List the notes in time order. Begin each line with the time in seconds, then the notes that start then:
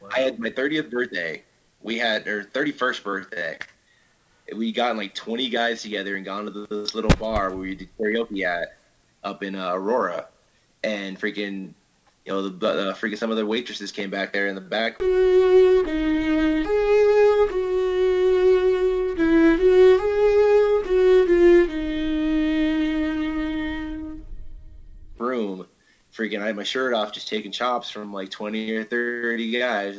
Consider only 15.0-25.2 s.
15.00 F#4
15.85 D#4
16.64 G#4
17.50 F#4
19.16 E4
19.58 F#4
19.98 G#4
20.85 F#4
21.27 F4
21.68 D#4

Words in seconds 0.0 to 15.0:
I had my 30th birthday. We had, or 31st birthday. We got like 20 guys together and gone to this little bar where we did karaoke at up in uh, Aurora. And freaking, you know, the, uh, freaking some of the waitresses came back there in the back